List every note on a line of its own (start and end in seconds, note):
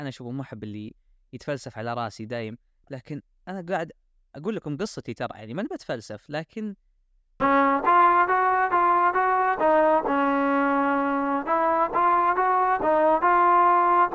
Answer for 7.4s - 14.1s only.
7.40 7.83 C#4
7.85 8.28 F4
8.28 8.71 F#4
8.71 9.14 F4
9.14 9.58 F#4
9.59 10.03 D#4
10.06 11.46 C#4
11.46 11.90 E4
11.93 12.36 F4
12.36 12.80 F#4
12.82 13.21 D#4
13.21 14.09 F4